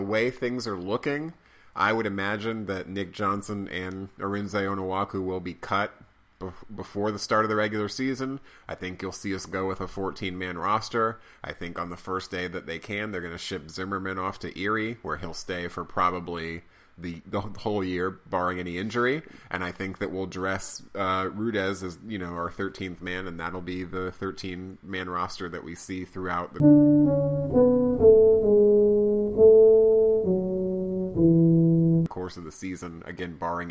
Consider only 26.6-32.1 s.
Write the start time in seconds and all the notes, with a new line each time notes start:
26.60 D4
27.04 C#4
27.53 B3
27.99 A3
28.41 G#3
29.36 A3
30.24 F#3
31.15 E3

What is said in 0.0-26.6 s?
way things are looking, I would imagine that Nick Johnson and Arinze Onuaku will be cut before the start of the regular season. I think you'll see us go with a 14 man roster. I think on the first day that they can, they're going to ship Zimmerman off to Erie, where he'll stay for probably the, the whole year, barring any injury. And I think that we'll dress uh, Rudez as you know our 13th man, and that'll be the 13 man roster that we see throughout the